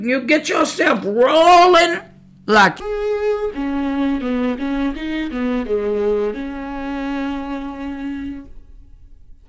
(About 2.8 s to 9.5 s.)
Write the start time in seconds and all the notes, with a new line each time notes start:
2.80 G#4
3.54 C#4
4.21 B3
4.58 C#4
4.95 D#4
5.31 B3
5.66 G#3
6.34 C#4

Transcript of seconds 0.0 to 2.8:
you get yourself rolling like